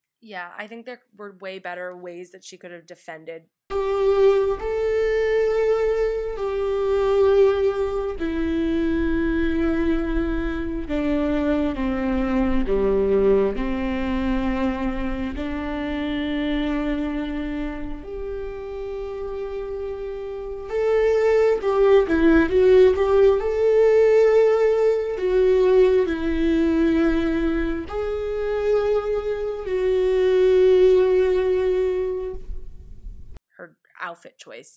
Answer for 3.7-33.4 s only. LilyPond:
\new Staff \with { instrumentName = "viola" } { \time 4/4 \tempo 4 = 67 g'4 a'2 g'4~ | g'4 e'2. | d'4 c'4 g4 c'4~ | c'4 d'2. |
g'2. a'4 | g'8 e'8 fis'8 g'8 a'2 | fis'4 e'2 gis'4~ | gis'4 fis'2. | }